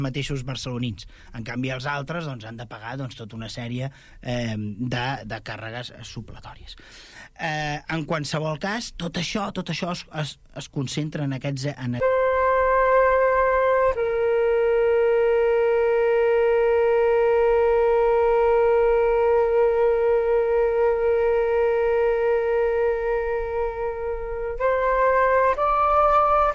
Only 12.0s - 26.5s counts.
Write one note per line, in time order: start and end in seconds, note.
12.00 13.94 C5
13.94 24.59 A#4
24.59 25.55 C5
25.56 26.52 D5